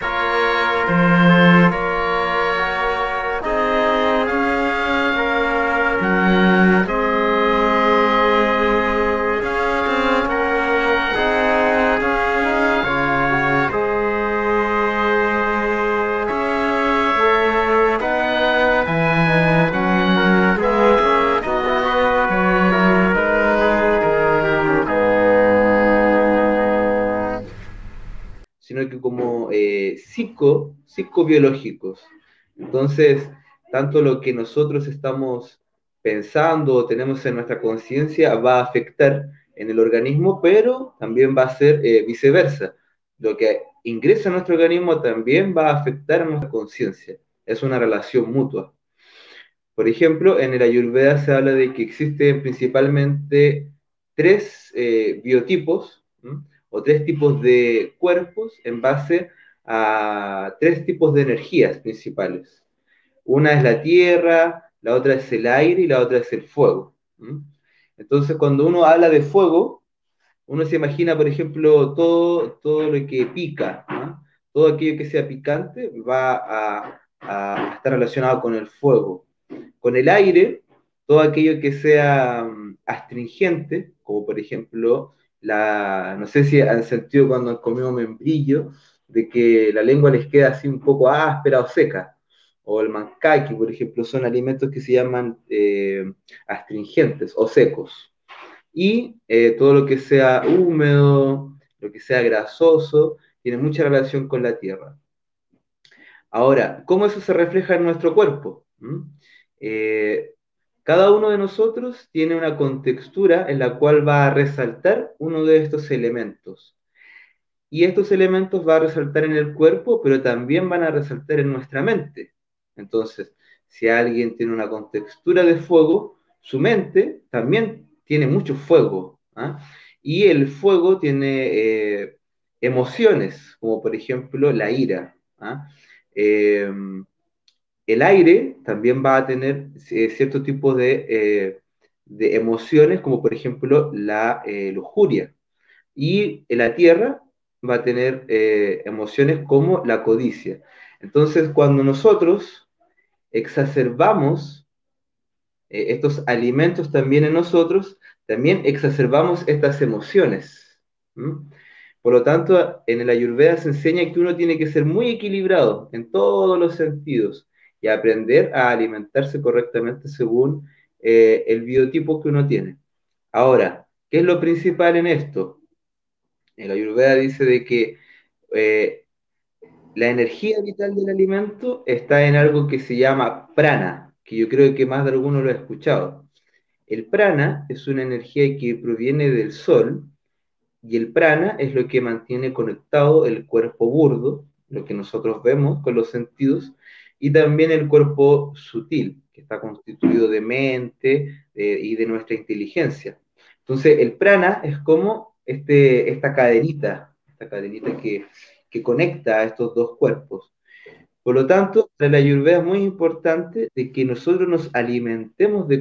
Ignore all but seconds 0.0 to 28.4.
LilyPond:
<<
  \new Staff \with { instrumentName = "oboe" } { \time 4/4 \tempo 4 = 70 cis''4 c''4 cis''2 | dis''4 f''2 fis''4 | dis''2. f''4 | fis''2 f''2 |
dis''2. e''4~ | e''4 fis''4 gis''4 fis''4 | e''4 dis''4 cis''4 b'4 | ais'4 gis'2. | }
  \new Staff \with { instrumentName = "trumpet" } { \time 4/4 ais'4. a'8 ais'2 | gis'2 ais'2 | gis'1 | ais'4 gis'2 cis''4 |
c''2. cis''4~ | cis''4 b'2~ b'8 ais'8 | gis'4 fis'8 b'4 ais'4 gis'8~ | gis'8 g'8 dis'2. | }
  \new Staff \with { instrumentName = "trombone" } { \time 4/4 f'2. fis'4 | dis'4 cis'2. | c'2. cis'4~ | cis'4 dis'4 cis'8 dis'8 f'8 fis'8 |
gis'1 | a'4 dis'4 e'8 dis'8 cis'4 | b8 cis'8 dis'16 e'16 fis'4 e'8 dis'4~ | dis'8. cis'16 b2. | }
  \new Staff \with { instrumentName = "cello" } { \time 4/4 ais4 f4 ais2 | c'4 cis'4 ais4 fis4 | gis2. cis'8 c'8 | ais4 c'4 cis'4 cis4 |
gis2. cis'4 | a4 b4 e4 fis4 | gis8 ais8 b4 fis4 gis4 | dis4 gis,2. | }
>>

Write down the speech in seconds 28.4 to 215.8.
sino que como eh, psico, psicobiológicos. Entonces, tanto lo que nosotros estamos pensando o tenemos en nuestra conciencia va a afectar en el organismo, pero también va a ser eh, viceversa. Lo que ingresa a nuestro organismo también va a afectar nuestra conciencia. Es una relación mutua. Por ejemplo, en el Ayurveda se habla de que existen principalmente tres eh, biotipos o tres tipos de cuerpos en base a tres tipos de energías principales. Una es la tierra, la otra es el aire y la otra es el fuego. Entonces, cuando uno habla de fuego, uno se imagina, por ejemplo, todo, todo lo que pica, todo aquello que sea picante va a, estar relacionado con el fuego. Con el aire, todo aquello que sea mm, astringente, como por ejemplo, la, no sé si han sentido cuando han comido membrillo, de que la lengua les queda así un poco áspera o seca o el mancaki, por ejemplo, son alimentos que se llaman eh, astringentes o secos. Y eh, todo lo que sea húmedo, lo que sea grasoso, tiene mucha relación con la tierra. Ahora, ¿cómo eso se refleja en nuestro cuerpo? ¿Mm? Eh, cada uno de nosotros tiene una contextura en la cual va a resaltar uno de estos elementos. Y estos elementos van a resaltar en el cuerpo, pero también van a resaltar en nuestra mente. Entonces, si alguien tiene una contextura de fuego, su mente también tiene mucho fuego. ¿ah? Y el fuego tiene eh, emociones, como por ejemplo la ira. ¿ah? El aire también va a tener eh, cierto tipo de, eh, de, emociones, como por ejemplo la lujuria. Y la tierra va a tener emociones como la codicia. Entonces, cuando nosotros exacerbamos estos alimentos también en nosotros, también exacerbamos estas emociones. Por lo tanto, en el Ayurveda se enseña que uno tiene que ser muy equilibrado en todos los sentidos y aprender a alimentarse correctamente según eh, el biotipo que uno tiene. Ahora, ¿qué es lo principal en esto? El Ayurveda dice de que eh, la energía vital del alimento está en algo que se llama prana, que yo creo que más de alguno lo ha escuchado. El prana es una energía que proviene del sol y el prana es lo que mantiene conectado el cuerpo burdo, lo que nosotros vemos con los sentidos, y también el cuerpo sutil, que está constituido de mente y de nuestra inteligencia. Entonces, el prana es como este, esta cadenita, esta cadenita que, que conecta a estos dos cuerpos. Por lo tanto, para la ayurveda es muy importante de que nosotros nos alimentemos de